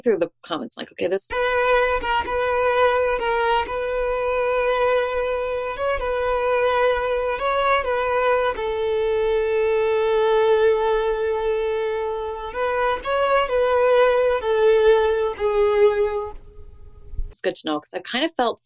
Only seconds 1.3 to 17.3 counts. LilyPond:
\new Staff \with { instrumentName = "violin" } { \time 4/4 \tempo 4 = 128 b'4. ais'8 b'2 | ais'4 b'2.~ | b'4. cis''8 b'2~ | b'4 cis''4 b'4. a'8~ |
a'1~ | a'1 | b'4 cis''4 b'2 | a'2 gis'2 | }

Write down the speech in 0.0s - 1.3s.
through the comments, like, okay, this